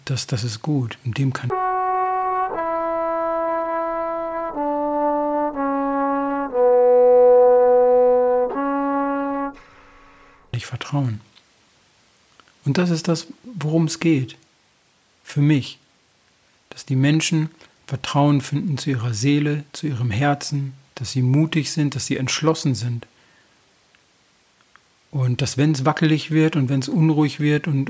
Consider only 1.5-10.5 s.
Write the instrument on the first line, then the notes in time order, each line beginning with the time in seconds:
trombone
1.50 F#4
2.53 E4
4.53 D4
5.52 C#4
6.50 B3
8.53 C#4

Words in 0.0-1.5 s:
das, das ist gut, und dem kann